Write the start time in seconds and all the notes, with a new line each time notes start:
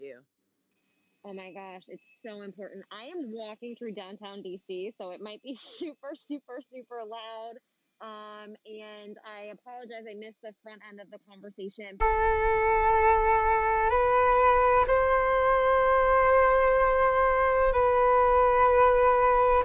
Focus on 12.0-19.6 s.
12.00 A4
13.90 B4
14.87 C5
17.72 B4